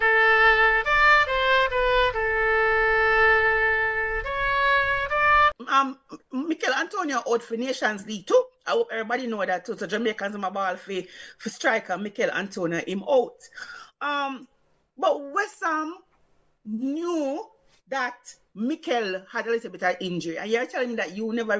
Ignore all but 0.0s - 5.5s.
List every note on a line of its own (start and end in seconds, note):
0.00 0.84 A4
0.84 1.26 D5
1.26 1.69 C5
1.70 2.13 B4
2.13 4.24 A4
4.24 5.09 C#5
5.09 5.52 D5